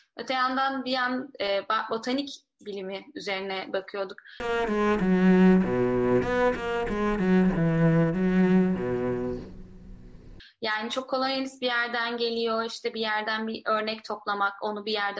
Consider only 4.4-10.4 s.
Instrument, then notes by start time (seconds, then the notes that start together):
cello
4.40 A#3
4.67 G#3
5.00 F#3
5.63 B2
6.22 B3
6.55 A#3
6.89 G#3
7.18 F#3
7.55 E3
8.13 F#3
8.74 B2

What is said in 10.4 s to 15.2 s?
Yani çok kolonyalist bir yerden geliyor, işte bir yerden bir örnek toplamak, onu bir yerde